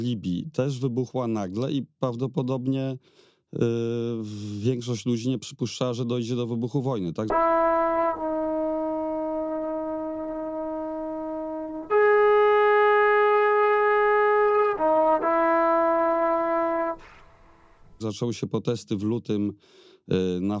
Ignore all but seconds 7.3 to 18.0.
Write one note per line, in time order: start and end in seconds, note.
7.30 8.15 E4
8.15 11.90 D#4
11.90 14.77 G#4
14.77 15.21 D#4
15.21 16.98 E4